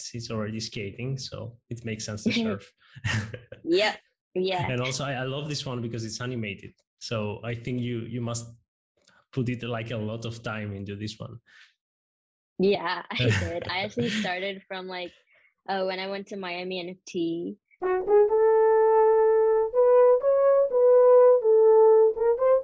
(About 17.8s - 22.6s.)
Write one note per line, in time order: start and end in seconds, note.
17.82 18.06 F#4
18.07 18.28 G#4
18.28 19.73 A4
19.73 20.20 B4
20.20 20.69 C#5
20.70 21.41 B4
21.41 22.14 A4
22.16 22.38 A#4
22.38 22.62 C5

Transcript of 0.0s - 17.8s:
She's already skating so it makes sense to surf. Yeah yeah. And also I, I love this one because it's animated. So i think you you must put it like a lot of time into this one. Yeah i did. I actually started from like uh, when i went to miami nft